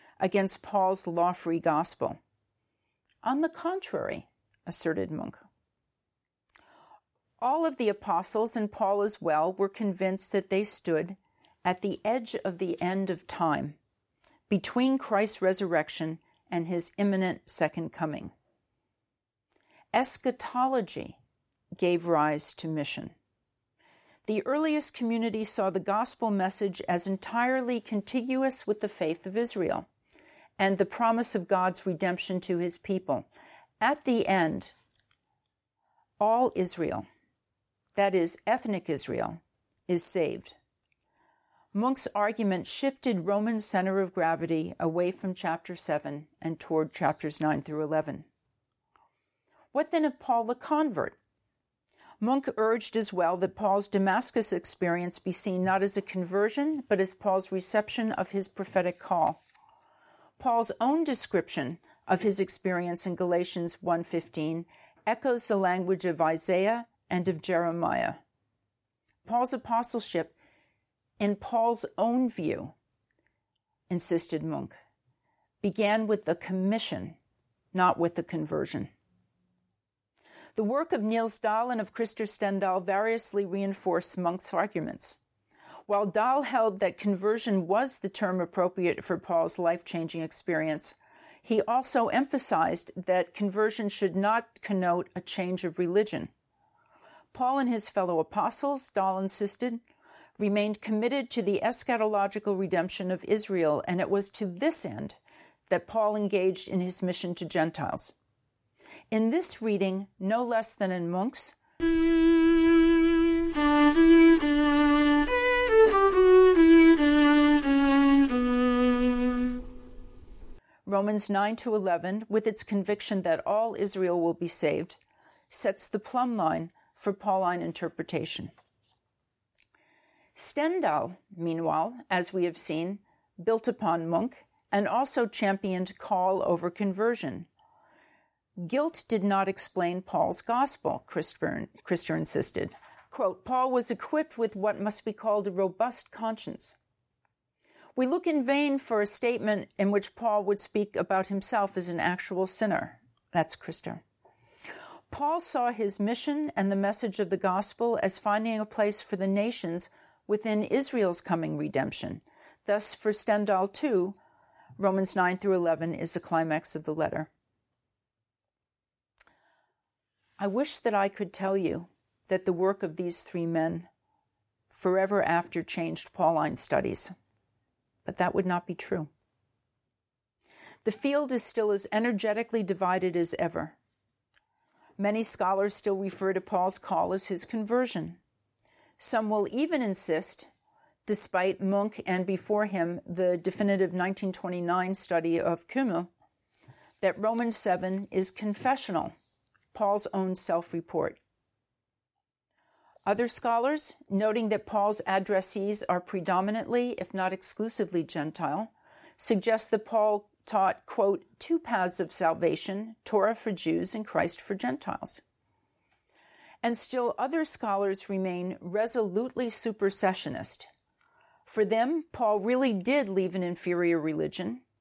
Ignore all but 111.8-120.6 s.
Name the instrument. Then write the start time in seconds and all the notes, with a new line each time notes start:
viola
111.80 E4
113.55 D4
113.95 E4
114.41 D4
115.27 B4
115.68 A4
115.91 G4
116.12 F#4
116.55 E4
116.97 D4
117.63 C#4
118.29 B3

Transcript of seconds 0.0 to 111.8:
against Paul's law free gospel. On the contrary, asserted Munck. All of the apostles, and Paul as well, were convinced that they stood at the edge of the end of time, between Christ's resurrection and his imminent second coming. Eschatology gave rise to mission. The earliest community saw the gospel message as entirely contiguous with the faith of Israel and the promise of God's redemption to his people. At the end, all Israel, that is, ethnic Israel, is saved. Munck's argument shifted Roman's center of gravity away from chapter 7 and toward chapters 9 through 11. What then of Paul the convert? Munck urged as well that Paul's Damascus experience be seen not as a conversion, but as Paul's reception of his prophetic call. Paul's own description of his experience in Galatians 1:15 echoes the language of Isaiah and of Jeremiah. Paul's apostleship, in Paul's own view, insisted Munck, began with the commission, not with the conversion. The work of Nils Dahl and of Krister Stendahl variously reinforce Munck's arguments. While Dahl held that conversion was the term appropriate for Paul's life changing experience, he also emphasized that conversion should not connote a change of religion. Paul and his fellow apostles, Dahl insisted, remained committed to the eschatological redemption of Israel, and it was to this end that Paul engaged in his mission to Gentiles. In this reading, no less than in Munck's,